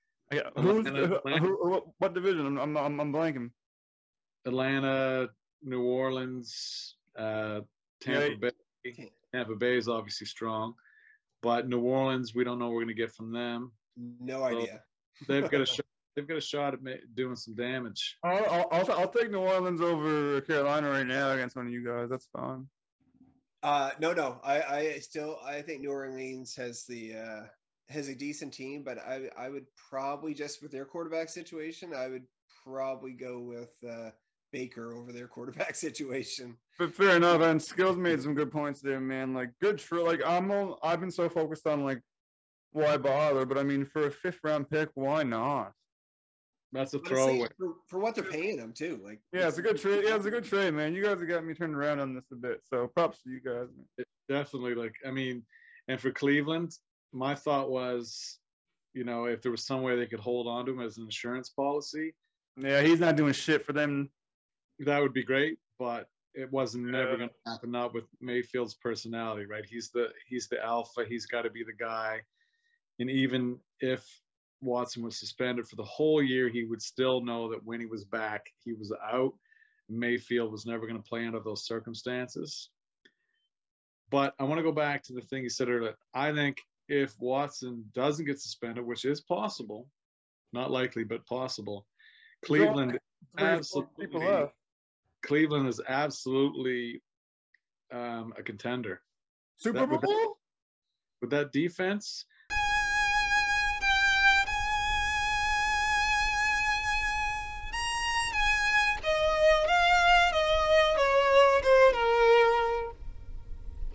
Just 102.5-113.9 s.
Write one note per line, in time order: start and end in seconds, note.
102.50 103.80 G#5
103.80 104.45 G5
104.46 107.72 G#5
107.72 108.32 A#5
108.32 108.97 G#5
109.03 109.67 D#5
109.67 110.32 F5
110.32 110.97 D#5
110.97 111.62 C#5
111.63 111.93 C5
111.93 112.91 A#4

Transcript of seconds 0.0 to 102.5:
Yeah. Who's And who, Atlanta- who, what, what division? I'm, I'm, I'm, I'm blanking. Atlanta, New Orleans, uh, Tampa Yeah. Bay. Tampa Bay is obviously strong, but New Orleans, we don't know what we're going to get from them. No idea. They've got a shot. They've got a shot at ma- doing some damage. I'll, I'll, I'll, I'll take New Orleans over Carolina right now against one of you guys. That's fine. Uh, no, no. I, I still I think New Orleans has the uh, has a decent team, but I I would probably just with their quarterback situation, I would probably go with uh, Baker over their quarterback situation. But fair enough, and Skills made some good points there, man. Like good for like I'm all, I've been so focused on like why bother, but I mean for a fifth round pick, why not? That's a Honestly, throwaway. for, for what they're paying them too. Like Yeah, it's a good trade. Yeah, it's a good trade, man. You guys have got me turned around on this a bit, so props to you guys. Man. Definitely. Like, I mean, and for Cleveland, my thought was, you know, if there was some way they could hold on to him as an insurance policy, Yeah, he's not doing shit for them. that would be great. But it wasn't never going to happen. Not with Mayfield's personality, right? He's the he's the alpha. He's got to be the guy. And even if Watson was suspended for the whole year, he would still know that when he was back, he was out. Mayfield was never going to play under those circumstances. But I want to go back to the thing you said earlier. I think if Watson doesn't get suspended, which is possible, not likely, but possible, Cleveland absolutely. Cleveland is absolutely um, a contender Super Bowl. with that defense